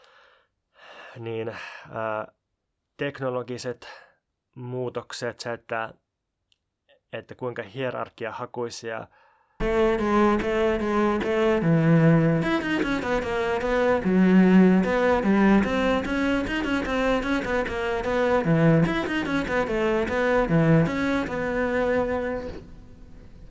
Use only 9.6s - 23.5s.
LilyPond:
\new Staff \with { instrumentName = "cello" } { \time 4/4 \tempo 4 = 149 a4 gis4 a4 gis4 | a4 e2 e'8 dis'8 | cis'8 b8 ais4 b4 fis4~ | fis4 b4 g4 c'4 |
cis'4 dis'8 cis'8 c'4 cis'8 b8 | ais4 b4 e4 e'8 dis'8 | cis'8 b8 a4 b4 e4 | cis'4 b2. | }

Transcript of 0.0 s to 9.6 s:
niin ää, teknologiset muutokset, se, että, että kuinka hierarkiahakuisia